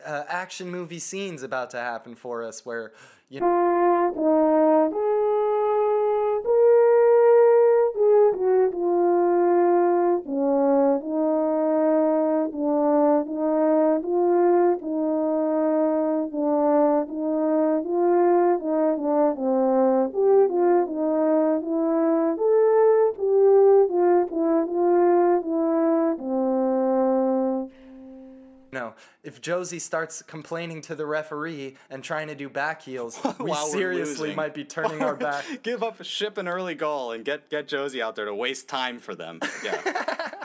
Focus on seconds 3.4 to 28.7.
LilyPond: \new Staff \with { instrumentName = "horn" } { \time 4/4 \tempo 4 = 79 f'4 dis'4 gis'2 | ais'2 gis'8 fis'8 f'4~ | f'4 cis'4 dis'2 | d'4 dis'4 f'4 dis'4~ |
dis'4 d'4 dis'4 f'4 | dis'8 d'8 c'4 g'8 f'8 dis'4 | e'4 a'4 g'4 f'8 e'8 | f'4 e'4 c'2 | }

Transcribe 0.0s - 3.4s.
uh, action movie scenes about to happen for us. Where you